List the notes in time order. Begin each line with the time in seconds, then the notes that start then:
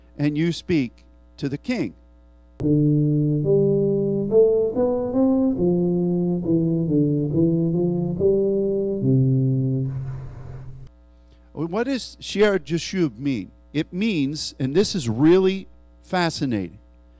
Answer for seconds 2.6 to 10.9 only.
2.60 D3
3.43 G3
4.30 A3
4.75 B3
5.12 C4
5.57 F3
6.44 E3
6.87 D3
7.33 E3
7.73 F3
8.19 G3
9.01 C3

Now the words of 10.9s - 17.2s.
What does Shear Jeshub mean? It means, and this is really fascinating,